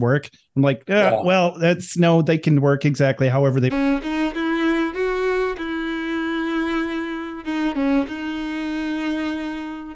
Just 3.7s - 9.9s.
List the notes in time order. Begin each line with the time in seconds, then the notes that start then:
3.70 C#4
4.02 D#4
4.34 E4
4.94 F#4
5.57 E4
7.44 D#4
7.75 C#4
8.07 D#4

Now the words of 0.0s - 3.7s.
work." I'm like, uh, Yeah. "Well, that's no. They can work exactly however they